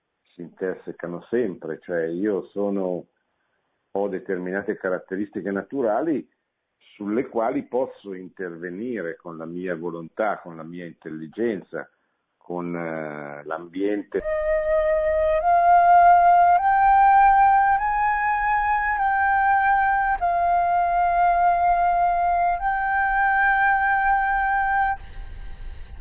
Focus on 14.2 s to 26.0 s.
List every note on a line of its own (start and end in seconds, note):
14.20 15.39 D#5
15.39 16.58 F5
16.58 17.77 G5
17.77 18.97 G#5
18.98 20.18 G5
20.19 22.58 F5
22.58 24.98 G5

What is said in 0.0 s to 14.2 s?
si intersecano sempre, cioè io sono, ho determinate caratteristiche naturali sulle quali posso intervenire con la mia volontà, con la mia intelligenza, con eh, l'ambiente